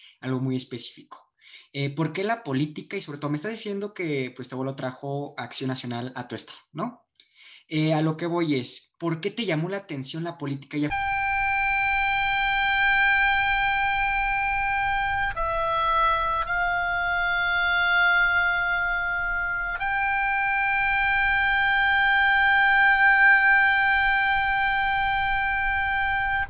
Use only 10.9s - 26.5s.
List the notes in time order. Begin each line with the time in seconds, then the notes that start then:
10.90 G5
15.35 E5
16.46 F5
19.79 G5